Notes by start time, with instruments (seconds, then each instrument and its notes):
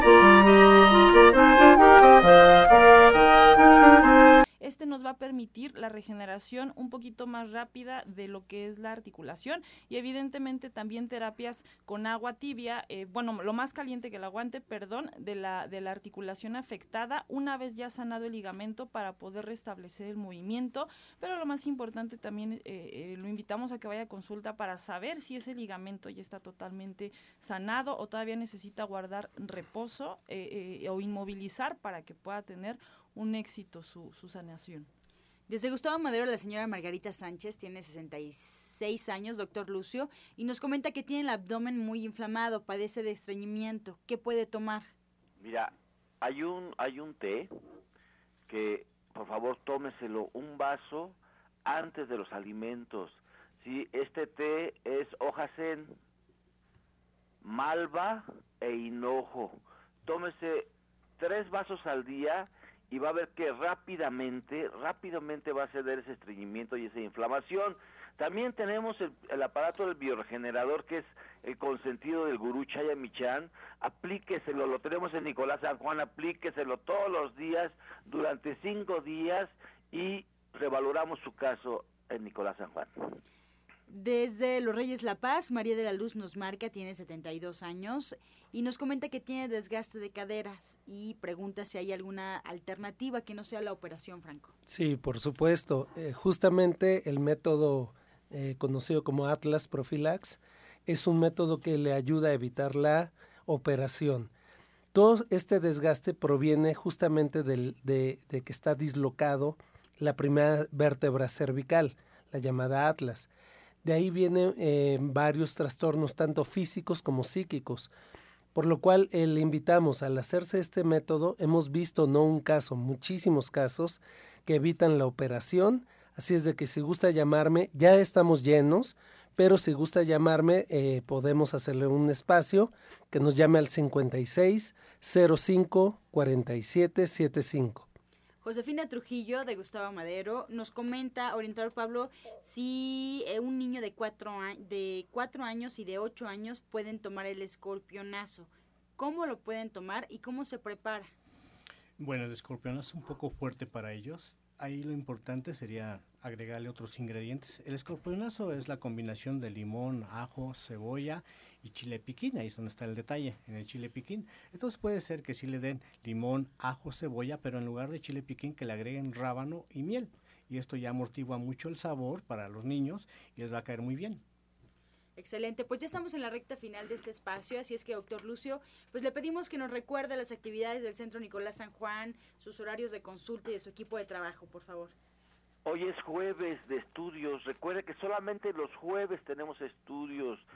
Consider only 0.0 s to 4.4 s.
0.00 bassoon A#3, clarinet F4, oboe D5, flute A#5
0.21 bassoon G3
0.43 clarinet G4, oboe D#5
0.90 clarinet F4
1.12 bassoon A#3, oboe D5
1.32 bassoon C4, clarinet D#4, oboe C5, flute G#5
1.57 bassoon D4, clarinet F4
1.76 bassoon D#4, clarinet G4, oboe A#4, flute G5
2.01 bassoon C4, oboe D#5
2.21 bassoon F3, clarinet C5, flute F5
2.69 bassoon A#3, clarinet A#4, oboe D5
3.13 bassoon D#3, oboe D#5, flute G5
3.57 clarinet D#4, bassoon D#4, oboe A#4
3.80 bassoon D4
4.01 bassoon C4, oboe C5, flute G#5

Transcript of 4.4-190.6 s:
Este nos va a permitir la regeneración un poquito más rápida de lo que es la articulación y evidentemente también terapias con agua tibia, eh, bueno, lo más caliente que el aguante, perdón, de la, de la articulación afectada una vez ya sanado el ligamento para poder restablecer el movimiento, pero lo más importante también eh, lo invitamos a que vaya a consulta para saber si ese ligamento ya está totalmente sanado o todavía necesita guardar reposo eh, eh, o inmovilizar para que pueda tener un éxito su, su sanación. Desde Gustavo Madero, la señora Margarita Sánchez tiene 66 años, doctor Lucio, y nos comenta que tiene el abdomen muy inflamado, padece de estreñimiento. ¿Qué puede tomar? Mira, hay un, hay un té que, por favor, tómeselo un vaso antes de los alimentos. Sí, este té es hoja zen, malva e hinojo. Tómese tres vasos al día y va a ver que rápidamente, rápidamente va a ceder ese estreñimiento y esa inflamación. También tenemos el, aparato del bioregenerador que es el consentido del gurú Chaya Michan. Aplíqueselo, lo tenemos en Nicolás San Juan, aplíqueselo todos los días durante cinco días y revaloramos su caso en Nicolás San Juan. Desde Los Reyes La Paz, María de la Luz nos marca, tiene 72 años y nos comenta que tiene desgaste de caderas y pregunta si hay alguna alternativa que no sea la operación, Franco. Sí, por supuesto. Eh, justamente el método eh, conocido como Atlas Profilax es un método que le ayuda a evitar la operación. Todo este desgaste proviene justamente de, de que está dislocado la primera vértebra cervical, la llamada Atlas. De ahí vienen eh, varios trastornos, tanto físicos como psíquicos. Por lo cual eh, le invitamos, al hacerse este método, hemos visto no un caso, muchísimos casos que evitan la operación. Así es de que si gusta llamarme, ya estamos llenos, pero si gusta llamarme, eh, podemos hacerle un espacio que nos llame al 56 05 47 75. Josefina Trujillo de Gustavo Madero nos comenta, orientador Pablo, si eh, un niño de cuatro, de cuatro años y de ocho años pueden tomar el escorpionazo. ¿Cómo lo pueden tomar y cómo se prepara? Bueno, el escorpionazo es un poco fuerte para ellos ahí lo importante sería agregarle otros ingredientes. El escorpionazo es la combinación de limón, ajo, cebolla y chile piquín. Ahí es donde está el detalle, en el chile piquín. Entonces puede ser que sí le den limón, ajo, cebolla, pero en lugar de chile piquín que le agreguen rábano y miel. Y esto ya amortigua mucho el sabor para los niños y les va a caer muy bien. Excelente, pues ya estamos en la recta final de este espacio, así es que doctor Lucio, pues le pedimos que nos recuerde las actividades del Centro Nicolás San Juan, sus horarios de consulta y de su equipo de trabajo, por favor. Hoy es jueves de estudios. Recuerde que solamente los jueves tenemos estudios